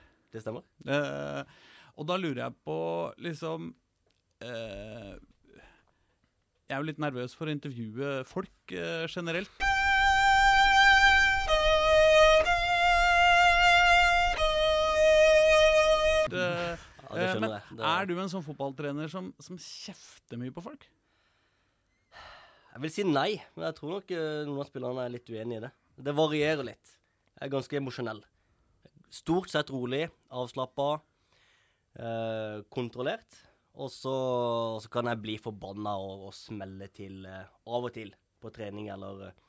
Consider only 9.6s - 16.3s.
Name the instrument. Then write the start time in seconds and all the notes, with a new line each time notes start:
violin
9.60 G5
11.47 D#5
12.45 F5
14.37 D#5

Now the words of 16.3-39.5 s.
eh, Ja, det eh, skjønner men jeg. Det- er du en sånn fotballtrener som, som kjefter mye på folk? Jeg vil si nei, men jeg tror nok eh, noen av spillerne er litt uenig i det. Det varierer litt. Jeg er ganske emosjonell. Stort sett rolig, avslappa, eh, kontrollert. Og så, kan jeg bli forbanna og, og smelle til eh, av og til på trening eller,